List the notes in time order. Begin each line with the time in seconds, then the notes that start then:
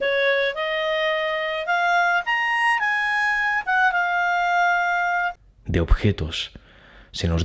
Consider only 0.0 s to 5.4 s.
0.01 C#5
0.55 D#5
1.66 F5
2.25 A#5
2.79 G#5
3.66 F#5
3.92 F5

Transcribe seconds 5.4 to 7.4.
de objetos. Se nos